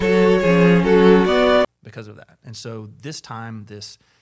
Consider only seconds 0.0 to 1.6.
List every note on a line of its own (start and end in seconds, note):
0.00 0.42 F#3
0.00 0.44 F#4
0.00 0.39 A4
0.00 0.83 C#5
0.41 0.83 F3
0.41 1.26 C#4
0.41 0.83 G#4
0.83 1.25 F#3
0.83 1.65 F#4
0.83 1.25 A4
1.25 1.65 B3
1.25 1.65 D5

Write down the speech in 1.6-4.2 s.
because of that. And so this time, this